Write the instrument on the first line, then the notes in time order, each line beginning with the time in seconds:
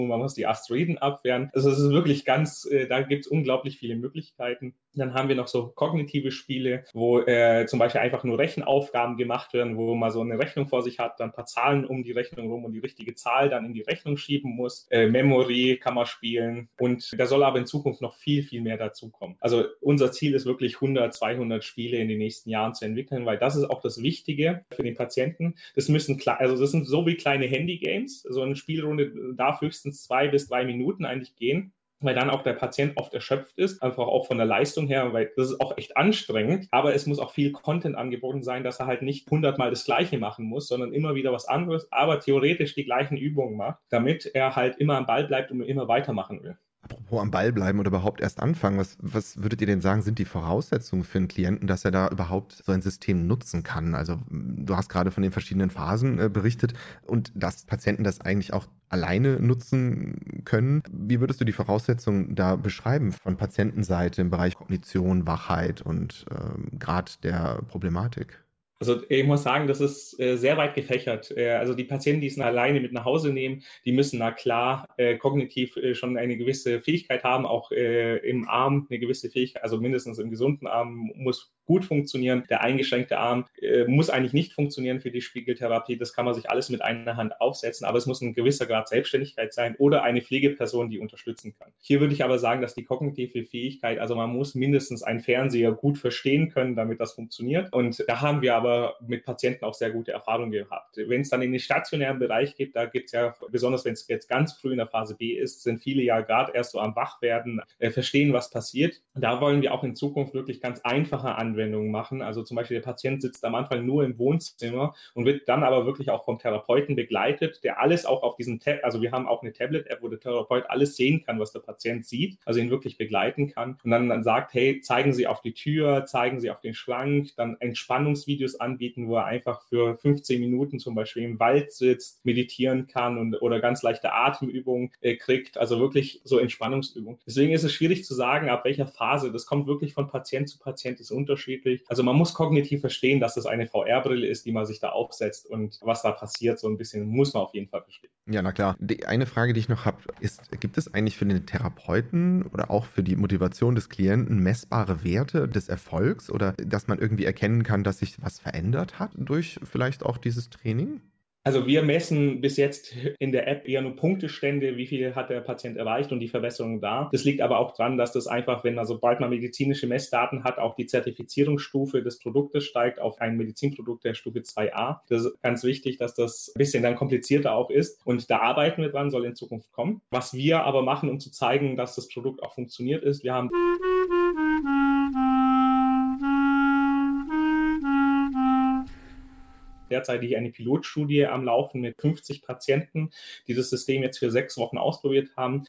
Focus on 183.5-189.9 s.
clarinet
183.50 F4
183.79 F#4
184.07 F4
184.33 D#4
184.61 C#4
185.10 C4
186.18 C#4
187.25 D#4
187.79 C#4
188.30 C4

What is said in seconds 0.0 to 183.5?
man muss die Asteroiden abwehren. Also es ist wirklich ganz äh, da gibt es unglaublich viele Möglichkeiten. Dann haben wir noch so kognitive Spiele, wo äh, zum Beispiel einfach nur Rechenaufgaben gemacht werden, wo man so eine Rechnung vor sich hat, dann paar Zahlen um die Rechnung rum und die richtige Zahl dann in die Rechnung schieben muss. Äh, Memory kann man spielen und da soll aber in Zukunft noch viel, viel mehr dazukommen. Also unser Ziel ist wirklich 100, 200 Spiele in den nächsten Jahren zu entwickeln, weil das ist auch das Wichtige für den Patienten. Das müssen, also das sind so wie kleine Handy-Games. So eine Spielrunde darf höchstens zwei bis drei Minuten eigentlich gehen weil dann auch der Patient oft erschöpft ist, einfach auch von der Leistung her, weil das ist auch echt anstrengend, aber es muss auch viel Content angeboten sein, dass er halt nicht hundertmal das Gleiche machen muss, sondern immer wieder was anderes, aber theoretisch die gleichen Übungen macht, damit er halt immer am Ball bleibt und immer weitermachen will. Apropos am Ball bleiben oder überhaupt erst anfangen, was, was würdet ihr denn sagen, sind die Voraussetzungen für einen Klienten, dass er da überhaupt so ein System nutzen kann? Also du hast gerade von den verschiedenen Phasen äh, berichtet und dass Patienten das eigentlich auch alleine nutzen können. Wie würdest du die Voraussetzungen da beschreiben von Patientenseite im Bereich Kognition, Wachheit und äh, Grad der Problematik? Also ich muss sagen, das ist äh, sehr weit gefächert. Äh, also die Patienten, die es alleine mit nach Hause nehmen, die müssen na klar äh, kognitiv äh, schon eine gewisse Fähigkeit haben, auch äh, im Arm eine gewisse Fähigkeit, also mindestens im gesunden Arm muss gut funktionieren. Der eingeschränkte Arm äh, muss eigentlich nicht funktionieren für die Spiegeltherapie. Das kann man sich alles mit einer Hand aufsetzen, aber es muss ein gewisser Grad Selbstständigkeit sein oder eine Pflegeperson, die unterstützen kann. Hier würde ich aber sagen, dass die kognitive Fähigkeit, also man muss mindestens einen Fernseher gut verstehen können, damit das funktioniert. Und da haben wir aber mit Patienten auch sehr gute Erfahrungen gehabt. Wenn es dann in den stationären Bereich geht, da gibt es ja, besonders wenn es jetzt ganz früh in der Phase B ist, sind viele ja gerade erst so am Wachwerden, äh, verstehen, was passiert. Da wollen wir auch in Zukunft wirklich ganz einfache Anwendungen Anwendungen machen. Also zum Beispiel der Patient sitzt am Anfang nur im Wohnzimmer und wird dann aber wirklich auch vom Therapeuten begleitet, der alles auch auf diesem Tab, also wir haben auch eine Tablet-App, wo der Therapeut alles sehen kann, was der Patient sieht, also ihn wirklich begleiten kann und dann, dann sagt, hey, zeigen Sie auf die Tür, zeigen Sie auf den Schrank, dann Entspannungsvideos anbieten, wo er einfach für 15 Minuten zum Beispiel im Wald sitzt, meditieren kann und oder ganz leichte Atemübungen äh, kriegt, also wirklich so Entspannungsübungen. Deswegen ist es schwierig zu sagen, ab welcher Phase. Das kommt wirklich von Patient zu Patient, ist unterschiedlich unterschiedlich. Also man muss kognitiv verstehen, dass es eine VR-Brille ist, die man sich da aufsetzt und was da passiert, so ein bisschen muss man auf jeden Fall verstehen. Ja, na klar. Die eine Frage, die ich noch habe, ist, gibt es eigentlich für den Therapeuten oder auch für die Motivation des Klienten messbare Werte des Erfolgs oder dass man irgendwie erkennen kann, dass sich was verändert hat durch vielleicht auch dieses Training? Also wir messen bis jetzt in der App eher nur Punktestände, wie viel hat der Patient erreicht und die Verbesserung da. Das liegt aber auch dran, dass das einfach, wenn man sobald man medizinische Messdaten hat, auch die Zertifizierungsstufe des Produktes steigt auf ein Medizinprodukt der Stufe 2a. Das ist ganz wichtig, dass das ein bisschen dann komplizierter auch ist und da arbeiten wir dran, soll in Zukunft kommen. Was wir aber machen, um zu zeigen, dass das Produkt auch funktioniert ist, wir haben